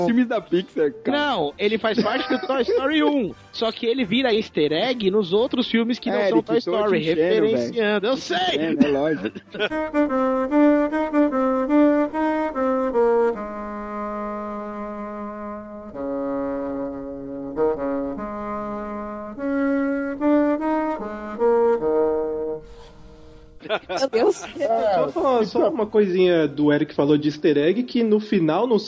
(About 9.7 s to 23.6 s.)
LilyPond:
\new Staff \with { instrumentName = "bassoon" } { \time 4/4 \tempo 4 = 149 dis'8 d'8 c'4 d'4 dis'8 d'8 | c'4 d'4 dis'4 c'4 | ais4 gis2.~ | gis2.~ gis8 cis8~ |
cis2.~ cis8 dis8 | cis4 gis2. | cis'2 d'4 dis'4 | gis4 ais4 dis2 | }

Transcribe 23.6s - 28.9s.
Meu Deus. Só, só- só uma coisinha do Eric falou de easter egg, que no final, nos